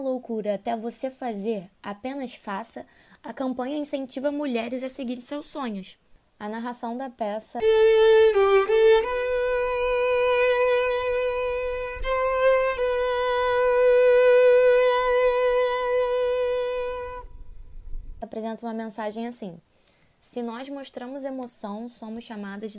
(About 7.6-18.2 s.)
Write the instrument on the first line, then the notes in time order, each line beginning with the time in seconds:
violin
7.60 A4
8.33 G4
8.68 A4
9.03 B4
12.03 C5
12.76 B4